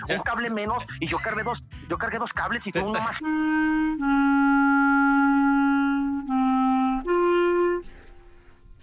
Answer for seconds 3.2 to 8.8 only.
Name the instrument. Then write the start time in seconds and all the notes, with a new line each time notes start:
clarinet
3.20 D#4
3.97 C#4
6.25 C4
7.04 F4